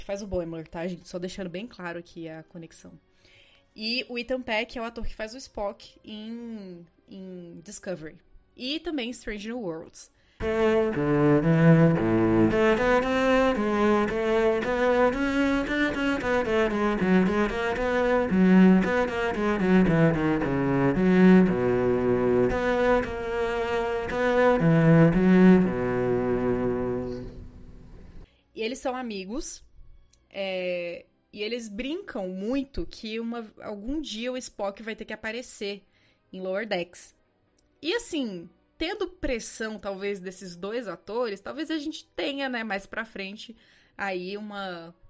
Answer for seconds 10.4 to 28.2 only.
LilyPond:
\new Staff \with { instrumentName = "cello" } { \time 4/4 \tempo 4 = 114 a4 d4 e4 a,4 | a8 b8 c'4 gis4 a4 | b4 cis'4 d'8 cis'8 b8 a8 | gis8 fis8 gis8 ais8 b4 fis4 |
b8 ais8 gis8 fis8 e8 dis8 cis4 | fis4 b,2 b4 | ais2 b4 e4 | fis4 b,2. | }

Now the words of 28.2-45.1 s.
E eles são amigos. É, e eles brincam muito que uma, algum dia o Spock vai ter que aparecer em Lower Decks. E assim, tendo pressão, talvez, desses dois atores, talvez a gente tenha, né, mais pra frente aí uma,